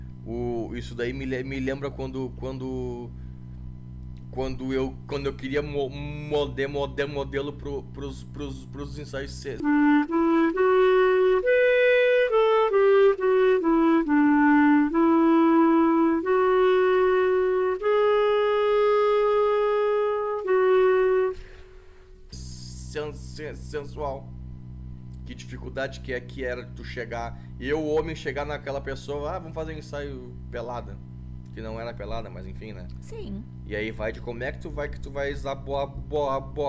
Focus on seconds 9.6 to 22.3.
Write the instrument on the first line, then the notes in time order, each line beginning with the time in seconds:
clarinet
9.60 D4
10.08 E4
10.53 F#4
11.42 B4
12.30 A4
12.70 G4
13.17 F#4
13.59 E4
14.04 D4
14.90 E4
16.22 F#4
17.80 G#4
20.44 F#4